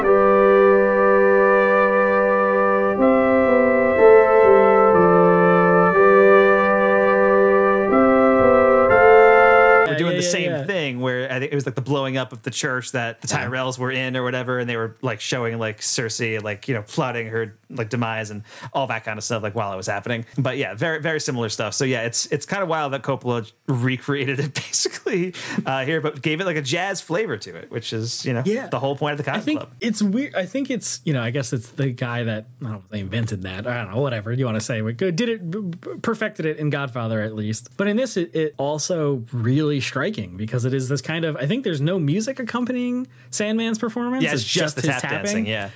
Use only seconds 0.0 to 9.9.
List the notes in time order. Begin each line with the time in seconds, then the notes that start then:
0.00 G3 G4 B4 D5
2.97 C4 C5 E5
3.45 B3
3.97 A3 A4
4.43 G3
4.92 F3 D5
5.91 G3 G4 B4
7.88 C4 C5 E5
8.39 B3
8.88 A3 A4 F5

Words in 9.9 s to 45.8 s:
were doing yeah, the yeah, same yeah. thing where I think it was like the blowing up of the church that the Tyrells were in or whatever, and they were like showing like Cersei like you know plotting her like demise and all that kind of stuff like while it was happening. But yeah, very very similar stuff. So yeah, it's it's kind of wild that Coppola recreated it basically uh, here, but gave it like a jazz flavor to it, which is you know Yeah. the whole point of the Cotton I think Club. it's weird. I think it's you know. I guess it's the guy that I don't know, they invented that. I don't know. Whatever you want to say. Did it, b- perfected it in Godfather at least. But in this, it, it also really striking because it is this kind of. I think there's no music accompanying Sandman's performance. Yeah, it's just the tap dancing, yeah.